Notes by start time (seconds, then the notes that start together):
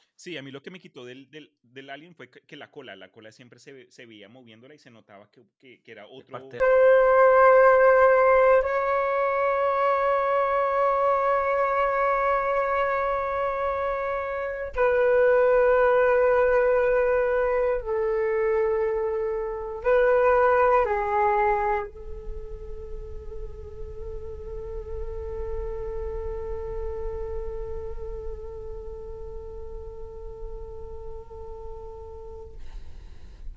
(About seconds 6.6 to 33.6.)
6.60 C5
8.62 C#5
14.75 B4
17.80 A4
19.83 B4
20.85 G#4
21.86 A4